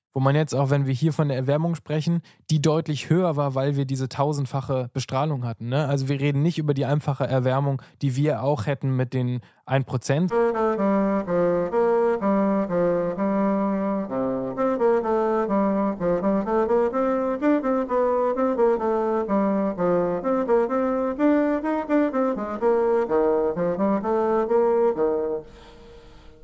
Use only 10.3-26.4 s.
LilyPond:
\new Staff \with { instrumentName = "bassoon" } { \time 4/4 \tempo 4 = 127 ais8 a8 g4 f4 ais4 | g4 f4 g2 | c4 c'8 ais8 a4 g4 | f8 g8 a8 ais8 c'4 d'8 c'8 |
b4 c'8 ais8 a4 g4 | f4 c'8 ais8 c'4 d'4 | dis'8 d'8 c'8 gis8 ais4 dis4 | f8 g8 a4 ais4 dis4 | }